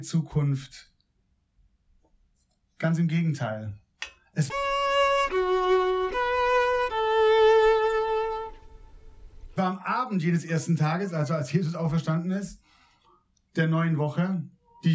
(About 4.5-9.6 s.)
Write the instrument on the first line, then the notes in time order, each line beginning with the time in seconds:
violin
4.50 C#5
5.31 F#4
6.13 B4
6.89 A4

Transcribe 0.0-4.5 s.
Zukunft. Ganz im Gegenteil. Es